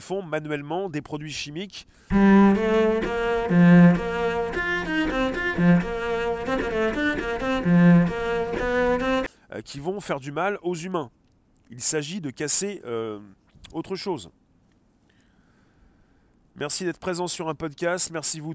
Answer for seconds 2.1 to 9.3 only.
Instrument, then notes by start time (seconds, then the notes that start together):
cello
2.11 G3
2.55 A3
3.05 A#3
3.49 F3
3.95 A#3
4.54 F4
4.86 D#4
5.10 C4
5.34 F4
5.57 F3
5.81 A#3
6.46 C4
6.61 A#3
6.71 A3
6.94 D4
7.19 A#3
7.40 C4
7.64 F3
8.07 A#3
8.59 B3
9.00 C4